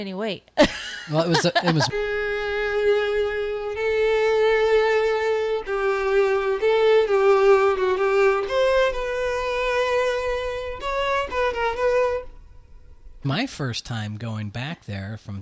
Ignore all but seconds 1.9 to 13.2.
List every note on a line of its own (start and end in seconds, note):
1.90 3.75 G#4
3.75 5.63 A4
5.66 6.60 G4
6.60 7.07 A4
7.07 7.77 G4
7.77 7.97 F#4
7.97 8.44 G4
8.48 8.92 C5
8.92 10.80 B4
10.80 11.27 C#5
11.30 11.53 B4
11.53 11.76 A#4
11.76 12.23 B4